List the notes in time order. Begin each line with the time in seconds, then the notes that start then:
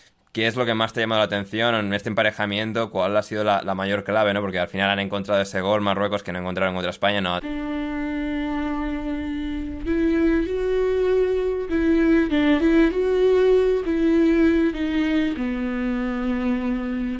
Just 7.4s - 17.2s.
7.43 D4
9.86 E4
10.46 F#4
11.69 E4
12.30 D4
12.60 E4
12.91 F#4
13.85 E4
14.73 D#4
15.36 B3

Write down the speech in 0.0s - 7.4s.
¿qué es lo que más te ha llamado la atención en este emparejamiento? ¿Cuál ha sido la, la mayor clave? ¿no? Porque al final han encontrado ese gol Marruecos que no encontraron contra España, no ha